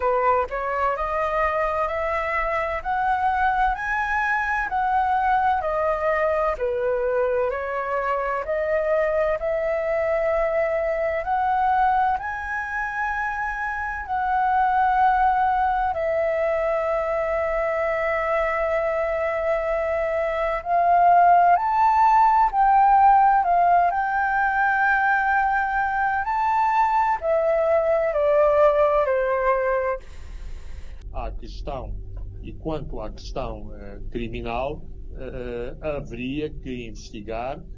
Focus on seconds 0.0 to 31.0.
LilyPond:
\new Staff \with { instrumentName = "flute" } { \time 4/4 \tempo 4 = 64 b'8 cis''8 dis''4 e''4 fis''4 | gis''4 fis''4 dis''4 b'4 | cis''4 dis''4 e''2 | fis''4 gis''2 fis''4~ |
fis''4 e''2.~ | e''2 f''4 a''4 | g''4 f''8 g''2~ g''8 | a''4 e''4 d''4 c''4 | }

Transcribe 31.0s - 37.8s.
à questão e quanto à questão eh, criminal eh, haveria que investigar,